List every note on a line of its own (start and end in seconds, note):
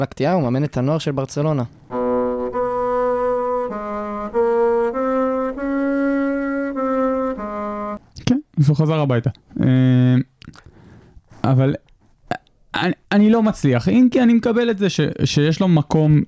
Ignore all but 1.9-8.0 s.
1.90 2.50 B2
2.51 3.69 B3
3.69 4.29 G#3
4.32 4.92 A#3
4.92 5.53 C4
5.56 6.74 C#4
6.74 7.35 C4
7.37 7.97 G#3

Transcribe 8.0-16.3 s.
כן, אז הוא חזר הביתה. אה, אבל אני, אני לא מצליח, אם כי אני מקבל את זה ש, שיש לו מקום